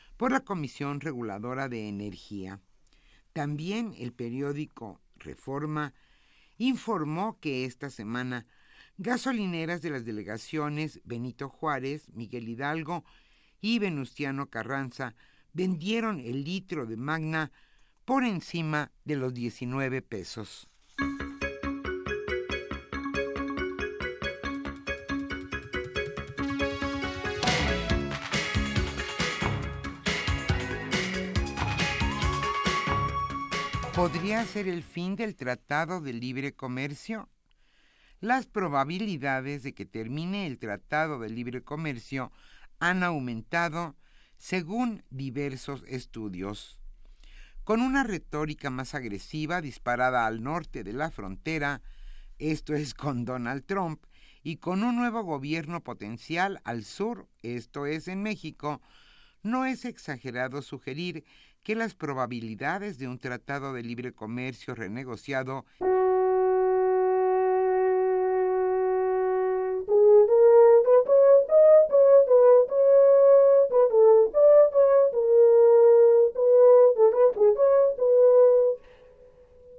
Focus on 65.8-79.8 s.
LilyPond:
\new Staff \with { instrumentName = "horn" } { \time 4/4 \tempo 4 = 148 fis'1~ | fis'1~ | fis'2 gis'4 ais'4~ | ais'8 b'8 cis''4 dis''4 cis''4 |
b'4 cis''2~ cis''8 b'8 | a'4 d''4 cis''4 ais'4~ | ais'2 b'4. a'8 | b'8 gis'8 cis''4 b'2 | }